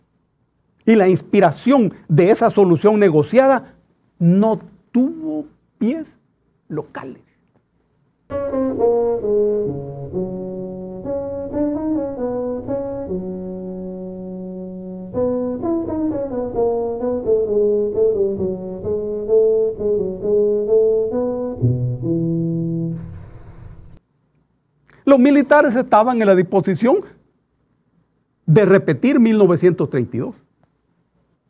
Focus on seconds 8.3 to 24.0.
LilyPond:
\new Staff \with { instrumentName = "tuba" } { \time 4/4 \tempo 4 = 131 cis'8 c'8 ais4 gis4 cis4 | fis2 cis'4 d'8 dis'8 | cis'8 b4 cis'4 fis4.~ | fis2. b4 |
e'8 dis'8 cis'8 b8 ais4 b8 a8 | gis4 a8 g8 fis4 gis4 | a4 gis8 fis8 gis4 a4 | b4 b,4 e2 | }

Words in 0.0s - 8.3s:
Y la inspiración de esa solución negociada no tuvo pies locales.